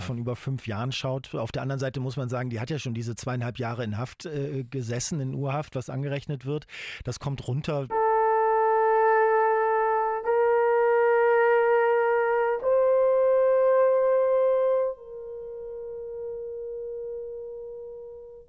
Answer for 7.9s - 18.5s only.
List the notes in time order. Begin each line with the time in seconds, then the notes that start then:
7.90 A4
10.24 A#4
12.62 C5
14.97 A#4